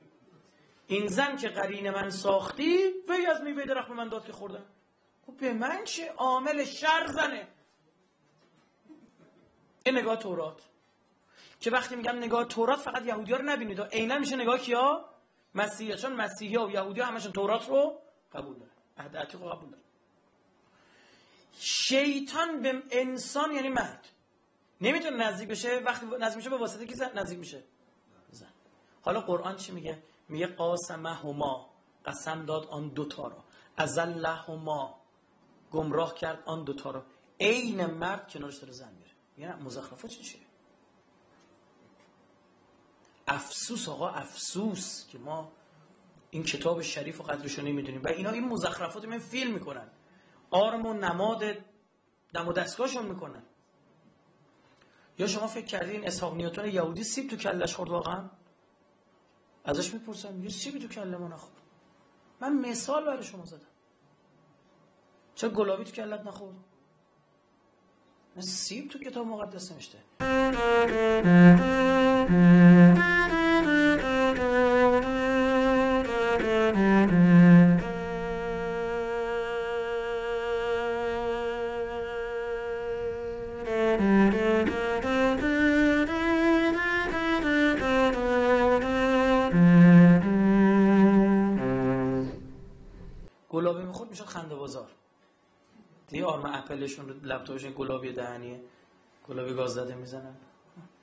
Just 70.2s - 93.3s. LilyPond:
\new Staff \with { instrumentName = "cello" } { \time 4/4 \tempo 4 = 87 c'8 ais8 a8 f8 c'4 f4 | f'8 e'8 d'8 c'8 b4 c'4~ | c'8 ais8 a8 g8 f4 ais4~ | ais1~ |
ais2.~ ais8 a8 | g8 a8 ais8 c'8 d'4 e'4 | f'8 e'8 d'8 c'8 b4 c'4 | f4 g2 c4 | }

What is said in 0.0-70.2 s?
این زن که قرین من ساختی وی از میوه درخت به من داد که خوردم. خب به من چه؟ عامل شر زنه. این نگاه تورات. که وقتی میگم نگاه تورات فقط یهودی ها رو نبینید. عینا میشه نگاه کیا؟ مسیحی چون مسیحی و یهودی ها همشون تورات رو قبول داره عهد عتیق رو قبول داره شیطان به انسان یعنی مرد. نمی‌تونه نزدیک بشه وقتی نزدیک میشه به واسطه کی نزدیک میشه زن. حالا قرآن چی میگه؟ میگه قاسمه هما قسم داد آن دوتا رو هما گمراه کرد آن دوتا رو عین مرد کنارش داره زن میره. میگه مزخرفات چی افسوس آقا افسوس که ما این کتاب شریف و قدرش رو نمی‌دونیم. و اینا این مزخرفات من فیلم می‌کنن. آرم و نماد دم و دستگاهشون می‌کنن. یا شما فکر کردین اسحاق نیوتن یهودی سیب تو کلش خورد واقعا؟ ازش می‌پرسم یه سیبی تو کله ما نخورد. من مثال برای شما زدم. چه گلابی تو کلت نخورد؟ من سیب تو کتاب مقدس نمیشته